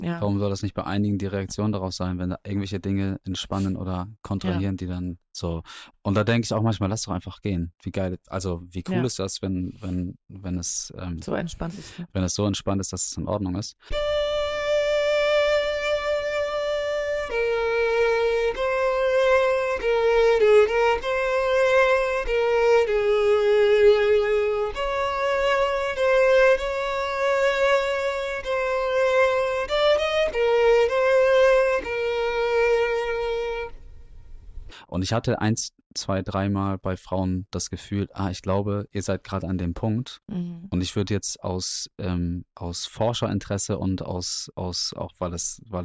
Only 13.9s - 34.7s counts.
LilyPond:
\new Staff \with { instrumentName = "violin" } { \time 4/4 \tempo 4 = 97 d''1~ | d''4. ais'2 c''8~ | c''4. ais'4 gis'8 ais'8 c''8~ | c''4. ais'4 gis'4.~ |
gis'4. cis''2 c''8~ | c''8 cis''2. c''8~ | c''4. d''8 dis''8 ais'4 c''8~ | c''4 ais'2. | }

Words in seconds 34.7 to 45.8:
Und ich hatte eins, zwei, dreimal bei Frauen das Gefühl, ah, ich glaube, ihr seid gerade an dem Punkt. Mhm. Und ich würde jetzt aus, ähm, aus Forscherinteresse und aus, aus, auch weil es, weil